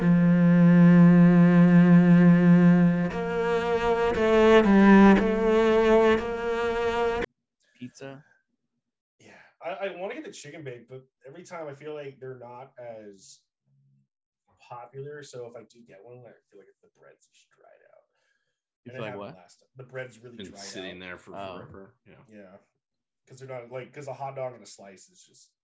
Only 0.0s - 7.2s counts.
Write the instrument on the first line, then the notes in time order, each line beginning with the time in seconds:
cello
0.00 F3
3.11 A#3
4.15 A3
4.64 G3
5.19 A3
6.18 A#3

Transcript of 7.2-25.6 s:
pizza. Yeah, I, I want to get the chicken bake, but every time I feel like they're not as popular. So if I do get one, I feel like the bread's just dried out. It like what? Last time. The bread's really Been sitting out. there for Oh. forever. Yeah. Yeah, because they're not like because a hot dog and a slice is just.